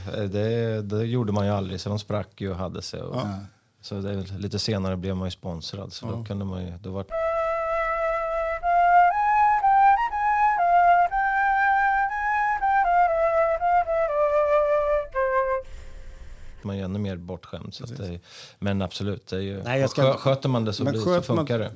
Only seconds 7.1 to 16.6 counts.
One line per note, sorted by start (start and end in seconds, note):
7.10 8.60 E5
8.62 9.10 F5
9.10 9.60 G#5
9.61 9.96 G5
9.96 10.08 A#5
10.10 10.57 G#5
10.57 11.07 F5
11.10 12.08 G5
12.08 12.58 G#5
12.60 12.84 G5
12.84 13.07 F5
13.07 13.57 E5
13.59 13.84 F5
13.85 14.07 E5
14.07 15.07 D5
15.14 15.64 C5